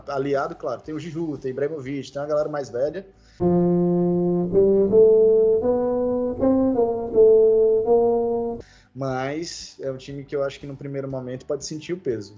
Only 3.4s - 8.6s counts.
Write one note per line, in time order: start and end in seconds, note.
3.40 4.48 F3
4.52 4.89 G3
4.90 5.61 A3
5.61 6.35 B3
6.40 6.74 C4
6.74 7.11 A#3
7.13 7.85 A3
7.85 8.59 A#3